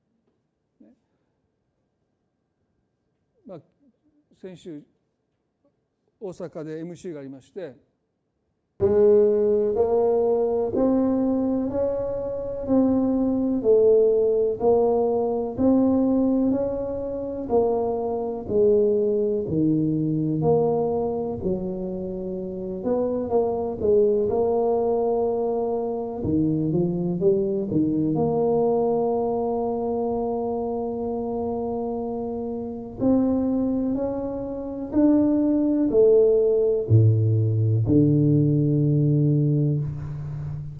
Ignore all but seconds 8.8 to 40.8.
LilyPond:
\new Staff \with { instrumentName = "tuba" } { \time 4/4 \tempo 4 = 62 gis4 ais4 c'4 cis'4 | c'4 a4 ais4 c'4 | cis'4 ais4 gis4 dis4 | ais4 fis4. b8 ais8 gis8 |
ais2 dis8 f8 g8 dis8 | ais1~ | ais4 c'4 cis'4 d'4 | a4 a,4 d2 | }